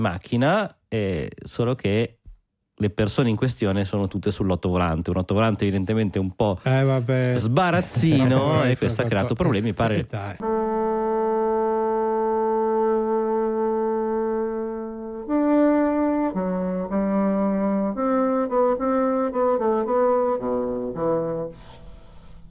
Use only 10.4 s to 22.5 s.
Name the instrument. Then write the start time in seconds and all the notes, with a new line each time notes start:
bassoon
10.40 A3
15.26 D4
16.34 F#3
16.89 G3
17.94 C4
18.48 B3
18.78 C4
19.32 B3
19.58 A3
19.85 B3
20.38 B2
20.94 E3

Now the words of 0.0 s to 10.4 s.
macchina, eh, solo che le persone in questione sono tutte sull'ottovolante, un ottovolante evidentemente un po' Eh, vabbè. sbarazzino e questo ha creato problemi, eh, pare dai.